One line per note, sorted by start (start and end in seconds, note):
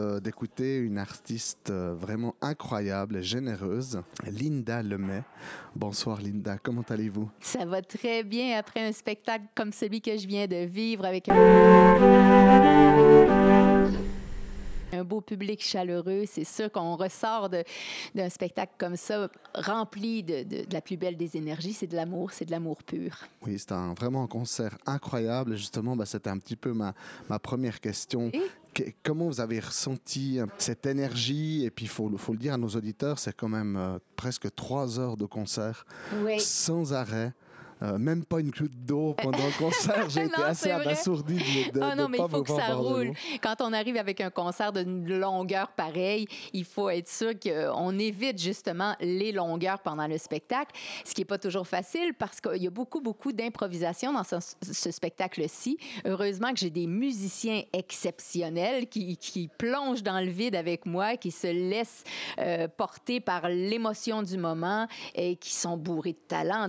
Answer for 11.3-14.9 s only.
11.30 11.95 F#3
11.30 11.96 A3
11.30 11.98 A4
11.30 11.99 C5
11.96 12.62 G3
11.96 12.45 B3
11.96 12.97 G4
11.96 12.63 B4
12.47 12.62 C4
12.62 13.27 D3
12.62 12.93 D4
12.62 13.27 A4
12.93 13.26 A3
12.93 13.27 F#4
13.26 13.93 G3
13.26 13.90 B3
13.26 13.92 D4
13.26 13.92 G4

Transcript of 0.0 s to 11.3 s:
d'écouter une artiste euh, vraiment incroyable et généreuse, Linda Lemay. Bonsoir Linda, comment allez-vous? Ça va très bien après un spectacle comme celui que je viens de vivre avec